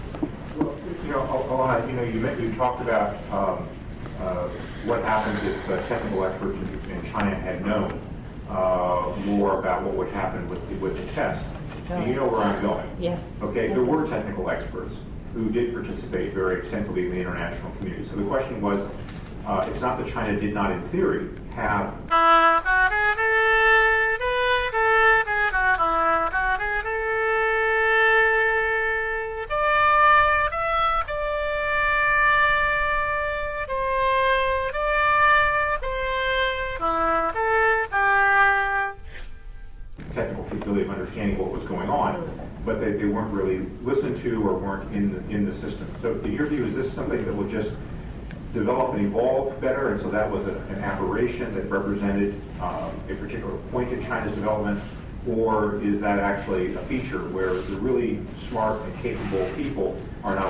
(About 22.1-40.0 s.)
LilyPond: \new Staff \with { instrumentName = "oboe" } { \time 4/4 \tempo 4 = 114 e'4 fis'8 gis'8 a'2 | b'4 a'4 gis'8 fis'8 e'4 | fis'8 gis'8 a'2.~ | a'2 d''2 |
e''4 d''2.~ | d''2 c''2 | d''2 c''2 | e'4 a'4 g'2 | }